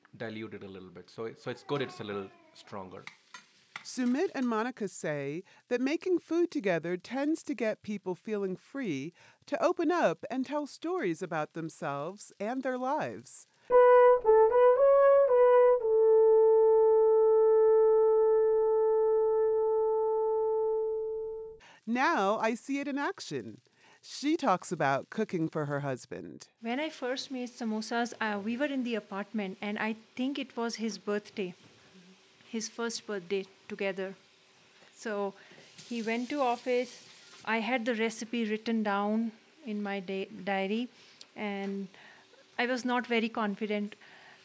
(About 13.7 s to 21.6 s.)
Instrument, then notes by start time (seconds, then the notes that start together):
horn
13.70 B4
14.24 A4
14.50 B4
14.76 C#5
15.28 B4
15.80 A4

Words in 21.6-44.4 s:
Now I see it in action. She talks about cooking for her husband. When I first made samosas, uh, we were in the apartment, and I think it was his birthday, his first birthday together. So he went to office. I had the recipe written down in my da- diary and I was not very confident.